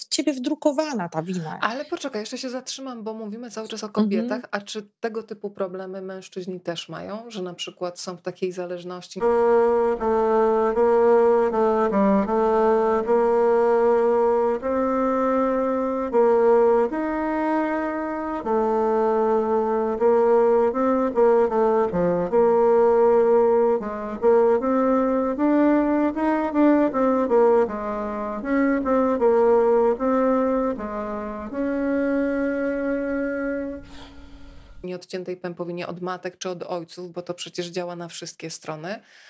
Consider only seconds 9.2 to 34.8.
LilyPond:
\new Staff \with { instrumentName = "bassoon" } { \time 4/4 \tempo 4 = 78 ais4 a4 ais4 a8 g8 | a4 ais2 c'4~ | c'4 ais4 dis'2 | a2 ais4 c'8 ais8 |
a8 f8 ais2 gis8 ais8 | c'4 d'4 dis'8 d'8 c'8 ais8 | gis4 cis'8 c'8 ais4 c'4 | gis4 cis'2. | }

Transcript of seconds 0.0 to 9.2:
w ciebie wdrukowana ta wina. Ale poczekaj, jeszcze się zatrzymam, bo mówimy cały czas o kobietach, mhm. a czy tego typu problemy mężczyźni też mają, że na przykład są w takiej zależności